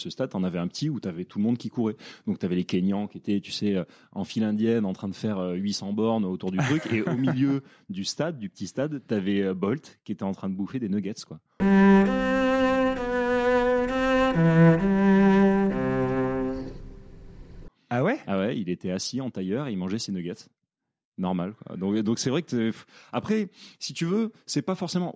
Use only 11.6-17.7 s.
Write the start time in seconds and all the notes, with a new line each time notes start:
11.60 G3
12.06 C4
12.96 B3
13.88 C4
14.34 E3
14.78 G3
15.70 C3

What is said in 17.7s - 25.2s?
Ah ouais? Ah ouais, il était assis en tailleur et il mangeait ses nuggets. Normal. Quoi. Donc donc c'est vrai que après, si tu veux, c'est pas forcément.